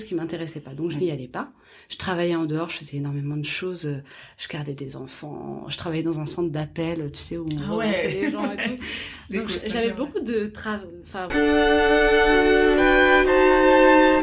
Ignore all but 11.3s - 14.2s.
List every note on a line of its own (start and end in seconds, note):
11.30 12.28 D4
11.30 13.24 D4
11.30 12.77 A4
11.30 12.75 F#5
12.29 14.22 F#4
12.77 13.25 B4
12.77 13.26 G5
13.24 14.21 D#4
13.24 14.22 C5
13.24 14.22 A5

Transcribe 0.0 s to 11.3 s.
qui m'intéressaient pas, donc je n'y allais pas. Je travaillais en dehors, je faisais énormément de choses. euh, Je gardais des enfants, je travaillais dans un centre d'appel, tu sais où on Ah ouais. les gens et tout. Donc j'avais beaucoup de tra... enfin